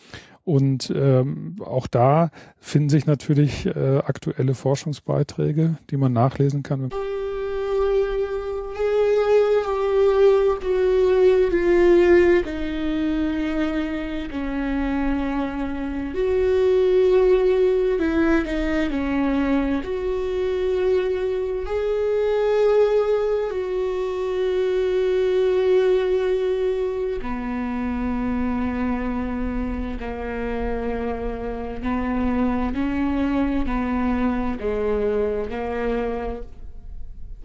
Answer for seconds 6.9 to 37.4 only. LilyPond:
\new Staff \with { instrumentName = "viola" } { \time 4/4 \tempo 4 = 65 g'2 gis'4 g'4 | fis'4 f'4 dis'2 | cis'2 fis'2 | e'8 dis'8 cis'4 fis'2 |
gis'2 fis'2~ | fis'2 b2~ | b4 ais2 b4 | cis'4 b4 gis4 ais4 | }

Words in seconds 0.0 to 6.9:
Und ähm, auch da finden sich natürlich äh, aktuelle Forschungsbeiträge, die man nachlesen kann, wenn